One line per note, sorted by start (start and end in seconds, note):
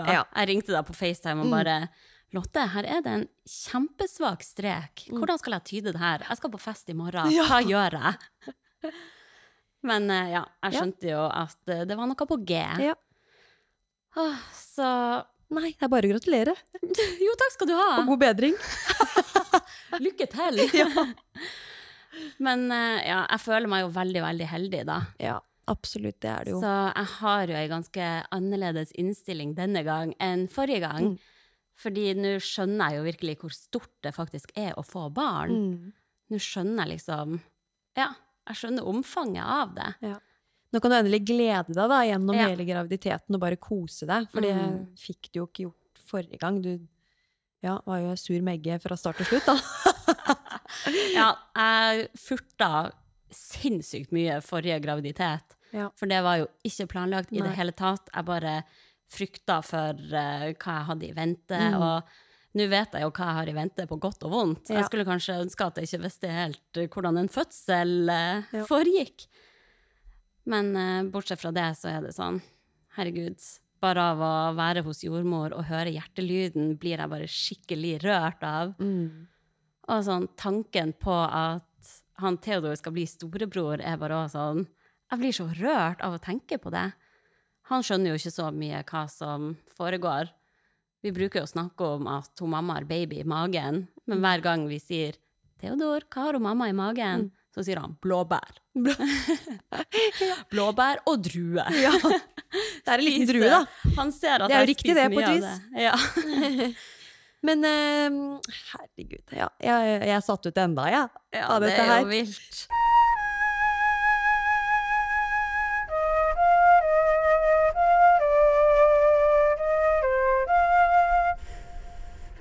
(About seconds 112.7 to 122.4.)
112.70 113.15 A#5
113.15 115.88 G#5
115.88 116.34 D#5
116.35 116.80 F5
116.80 117.72 D#5
117.74 118.19 F5
118.19 119.56 D5
119.56 120.02 D#5
120.02 120.46 C5
120.46 121.38 F5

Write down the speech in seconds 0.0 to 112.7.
Ja. Jeg ringte deg på FaceTime og bare Lotte, her er det en kjempesvak strek. Hvordan skal jeg tyde det her? Jeg skal på fest i morgen. Ja. Hva gjør jeg? Men eh, ja, jeg Ja. skjønte jo at eh, det var noe på G. Ja. Åh, så Nei, det er bare å gratulere. Jo, takk skal du ha. Og god bedring. Lykke til. Men eh, ja, jeg føler meg jo veldig, veldig heldig, da. Ja, absolutt. Det er det jo. Så jeg har jo ei ganske annerledes innstilling denne gang enn forrige gang. Mm. Fordi nå skjønner jeg jo virkelig hvor stort det faktisk er å få barn. Mm. Nå skjønner jeg liksom Ja, jeg skjønner omfanget av det. Ja. Nå kan du endelig glede deg da, gjennom Ja. hele graviditeten og bare kose deg, for det Mm. fikk du jo ikke gjort forrige gang. Du ja, var jo sur megge fra start til slutt, da. Ja, jeg furta sinnssykt mye forrige graviditet. Ja. For det var jo ikke planlagt i Nei. det hele tatt. Jeg bare frykta for uh, hva jeg hadde i vente. Mm. Og nå vet jeg jo hva jeg har i vente, på godt og vondt. Ja. Jeg skulle kanskje ønske at jeg ikke visste helt eh, hvordan en fødsel uh, Ja. foregikk. Men uh, bortsett fra det, så er det sånn, herregud, bare av å være hos jordmor og høre hjertelyden, blir jeg bare skikkelig rørt av. Mm. Og sånn tanken på at han Theodor skal bli storebror, er bare sånn Jeg blir så rørt av å tenke på det. Han skjønner jo ikke så mye hva som foregår. Vi bruker jo å snakke om at hun mamma har baby i magen, men hver gang vi sier 'Theodor, hva har hun mamma i magen?' så sier han 'blåbær'. Blåbær og drue. Ja. Det er en liten drue, da. Han ser at Det er jo riktig det, på et vis. Ja. Men uh, herregud, ja. jeg, jeg er satt ut enda, jeg. ja, av det er her. jo vilt.